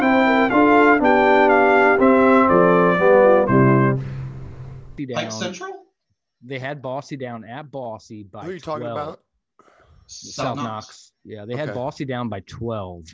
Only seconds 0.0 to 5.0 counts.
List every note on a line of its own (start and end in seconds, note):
0.00 0.50 C4
0.00 0.50 E4
0.00 0.25 C5
0.00 0.50 G5
0.26 0.50 A#4
0.50 1.00 D4
0.50 0.98 F4
0.50 1.01 A4
0.50 0.99 F5
0.98 1.99 B3
0.98 1.97 D4
0.98 2.47 G4
0.98 1.48 G5
1.48 1.98 F5
1.99 2.98 C4
1.99 2.48 C4
1.99 2.48 E5
2.47 2.98 F3
2.47 2.97 A4
2.47 3.46 D5
2.98 3.48 G3
2.98 3.47 B3
2.98 3.23 G4
3.24 3.46 F4
3.46 3.98 C3
3.46 3.97 G3
3.46 3.95 E4
3.46 3.96 C5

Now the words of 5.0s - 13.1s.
down. Like Central? They had Bosse down at Bosse by Who are you 12. talking about? South, South Knox. Knox. Yeah, they had Bosse down by 12